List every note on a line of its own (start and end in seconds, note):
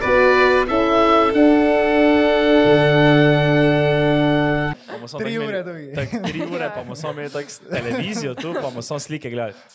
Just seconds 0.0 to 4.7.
0.00 0.68 B3
0.00 0.67 F#4
0.00 0.66 B4
0.00 0.65 D5
0.67 1.32 C#4
0.67 1.31 E4
0.67 4.73 A4
0.67 1.32 E5
1.31 4.73 D4
1.31 2.62 D4
1.31 4.73 F#5
2.65 4.73 D3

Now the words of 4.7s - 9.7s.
Tri tako ure imeli- dolgi. Tak, tri ure, Ja. pa bomo samo imeli tak s- televizijo tu, pa bomo samo slike gledali.